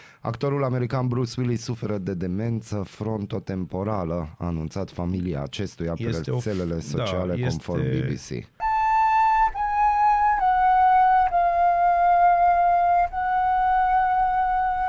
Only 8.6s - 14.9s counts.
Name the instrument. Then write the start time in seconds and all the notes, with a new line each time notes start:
flute
8.60 A5
9.54 G#5
10.39 F#5
11.29 F5
13.09 F#5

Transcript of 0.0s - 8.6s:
Actorul american Bruce Willis suferă de demență frontotemporală, a anunțat familia acestuia pe Este o- rețelele sociale da, conform este- BBC.